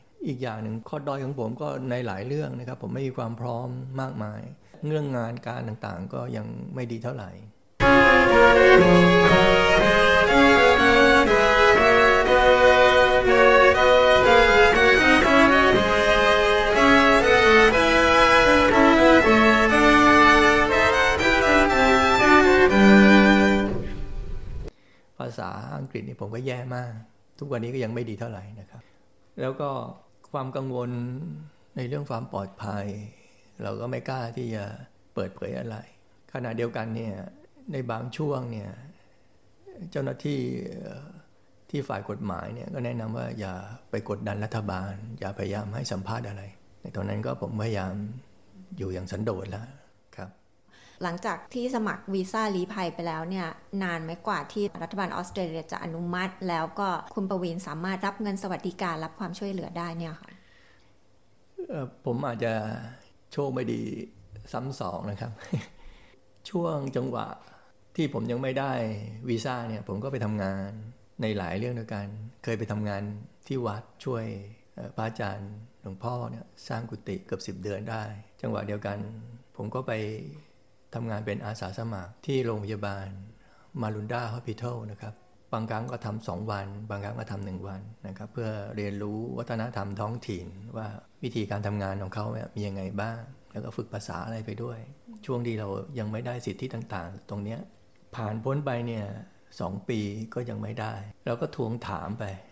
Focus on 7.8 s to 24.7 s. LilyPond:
<<
  \new Staff \with { instrumentName = "violin" } { \time 4/4 \tempo 4 = 121 cis''2. dis''4~ | dis''4 f''4 fis''4 e''4~ | e''4 dis''2 cis''4 | dis''4 f''4 fis''4 e''8 dis''8~ |
dis''2 e''4 fis''4 | gis''2 e''2 | fis''2 e''8 fis''8 g''8 e''8 | a''2 g''2 | }
  \new Staff \with { instrumentName = "oboe" } { \time 4/4 gis'4 ais'8 c''8 cis''2 | c''4 cis''2 b'4 | cis''4 b'2 cis''4 | b'2 cis''8 dis''8 cis''4 |
c''2 cis''4 dis''4 | e''2 a'8 b'8 cis''4 | d''2 c''4 b'4 | e''4 d''8 c''8 b'2 | }
  \new Staff \with { instrumentName = "cello" } { \time 4/4 f'4. fis'8 gis'4 ais'4 | gis'2 cis'4 gis'4 | fis'1~ | fis'4 gis'4 fis'8 dis'8 e'8 fis'8 |
gis'2. a'4 | b'2 e'4 a'4~ | a'2. g'4~ | g'4 fis'4 d'2 | }
  \new Staff \with { instrumentName = "double bass" } { \time 4/4 cis'8 c'8 ais4 f4 fis4 | gis4 cis'8 b8 ais4 gis4 | ais4 b2 ais4 | b4 ais8 gis8 ais8 c'8 cis'4 |
gis2 cis'4 b8 a8 | e'4. d'8 cis'8 b8 a4 | d'2 dis'4 e'8 d'8 | c'4 d'4 g2 | }
>>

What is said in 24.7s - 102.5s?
ภาษาอังกฤษนี่ผมก็แย่มากทุกวันนี้ก็ยังไม่ดีเท่าไหร่นะครับแล้วก็ความกังวลในเรื่องความปลอดภัยเราก็ไม่กล้าที่จะเปิดเผยอะไรขณะเดียวกันเนี่ยในบางช่วงเนี่ยเจ้าหน้าที่ที่ฝ่ายกฎหมายเนี่ยก็แนะนำว่าอย่าไปกดดันรัฐบาล อย่าพยายามให้สัมภาษณ์อะไรในตอนนั้นก็ผมพยายามอยู่อย่างสันโดษแล้วหลังจากที่สมัครวีซ่าลี้ภัยไปแล้วเนี่ยนานไหมกว่าที่รัฐบาลออสเตรเลียจะอนุมัติ แล้วก็คุณประวินสามารถรับเงินสวัสดิการรับความช่วยเหลือได้เนี่ยค่ะผมอาจจะโชคไม่ดีซ้ำสองนะครับช่วงจังหวะที่ผมยังไม่ได้วีซ่าเนี่ย ผมก็ไปทำงานในหลายเรื่องด้วยกันเคยไปทำงานที่วัดช่วยพระอาจารย์ หลวงพ่อเนี่ยสร้างกุฏิเกือบ10เดือนได้ จังหวะเดียวกันผมก็ไปทำงานเป็นอาสาสมัครที่โรงพยาบาลมารุนดาฮอสพิทอลนะครับบางครั้งก็ทำสองวัน บางครั้งก็ทำหนึ่งวันนะครับ เพื่อเรียนรู้วัฒนธรรมท้องถิ่น ว่าวิธีการทำงานของเขาเนี่ยมียังไงบ้างแล้วก็ฝึกภาษาอะไรไปด้วยช่วงที่เรายังไม่ได้สิทธิต่างๆ ตรงเนี้ยผ่านพ้นไปเนี่ยสองปีก็ยังไม่ได้เราก็ทวงถามไป